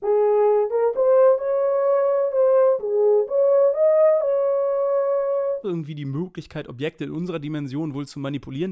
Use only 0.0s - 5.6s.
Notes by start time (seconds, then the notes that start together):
0.02 G#4
0.70 A#4
0.95 C5
1.38 C#5
2.32 C5
2.79 G#4
3.27 C#5
3.74 D#5
4.20 C#5